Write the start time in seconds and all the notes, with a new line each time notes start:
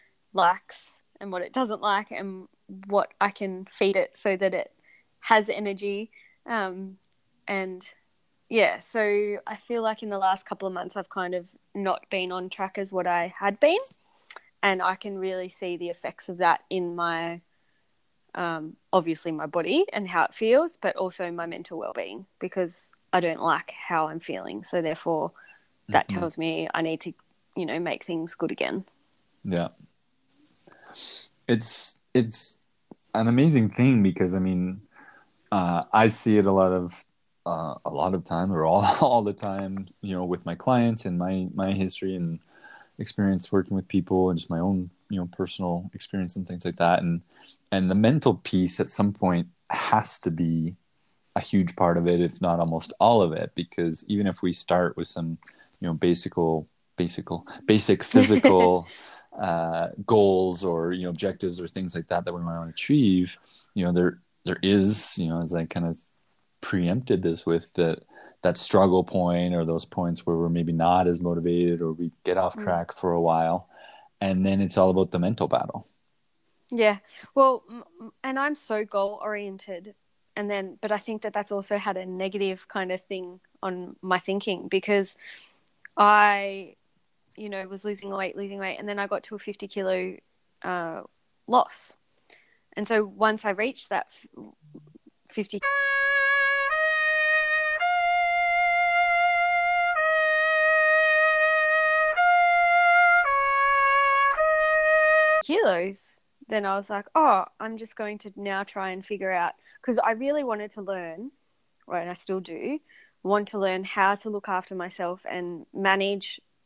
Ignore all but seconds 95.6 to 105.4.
95.62 C#5
96.69 D#5
97.79 F5
99.95 D#5
102.16 F5
103.24 C#5
104.36 D#5